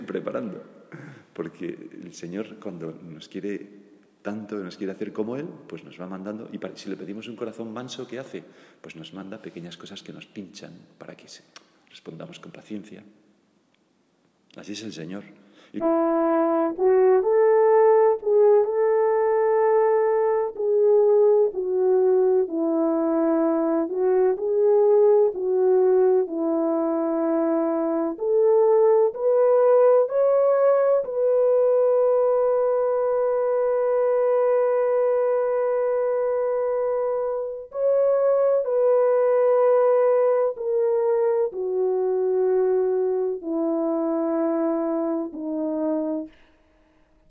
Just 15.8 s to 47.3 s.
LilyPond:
\new Staff \with { instrumentName = "horn" } { \time 4/4 \tempo 4 = 63 e'4 fis'8 a'4 gis'8 a'4~ | a'4 gis'4 fis'4 e'4~ | e'8 fis'8 gis'4 fis'4 e'4~ | e'4 a'4 b'4 cis''4 |
b'1~ | b'2. cis''4 | b'2 ais'4 fis'4~ | fis'4 e'2 dis'4 | }